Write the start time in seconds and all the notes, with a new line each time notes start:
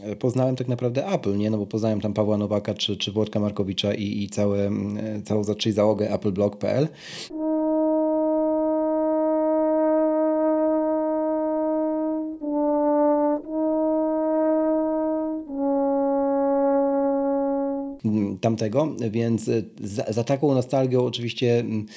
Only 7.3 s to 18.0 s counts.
7.30 D#4
12.41 D4
13.43 D#4
15.46 C#4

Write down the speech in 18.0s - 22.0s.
tamtego, więc za, za taką nostalgią oczywiście